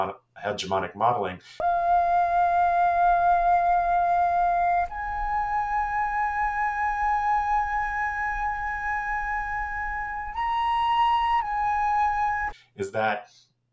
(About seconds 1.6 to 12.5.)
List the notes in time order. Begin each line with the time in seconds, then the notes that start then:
1.60 F5
4.89 G#5
10.34 A#5
11.41 G#5